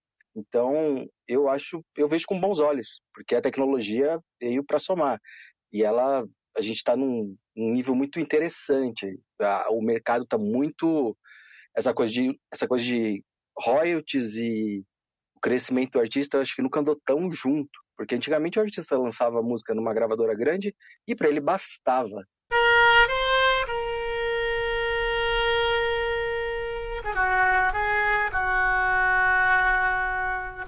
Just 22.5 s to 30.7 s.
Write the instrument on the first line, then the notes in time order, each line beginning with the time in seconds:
oboe
22.51 A#4
23.07 C5
23.67 A#4
27.04 G#4
27.14 F#4
27.72 G#4
28.32 F#4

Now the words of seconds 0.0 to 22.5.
Então, eu acho, eu vejo com bons olhos, porque a tecnologia veio para somar. E ela, a gente está num, num, nível muito interessante. A, o mercado está muito essa coisa de essa coisa de royalties e o crescimento do artista, acho que nunca andou tão junto, porque antigamente o artista lançava música numa gravadora grande e para ele bastava,